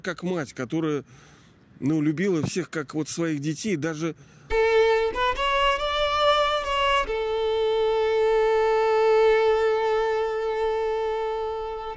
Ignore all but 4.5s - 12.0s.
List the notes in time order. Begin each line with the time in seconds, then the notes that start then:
4.50 A4
5.13 B4
5.36 C#5
5.78 D5
6.64 C#5
7.06 A4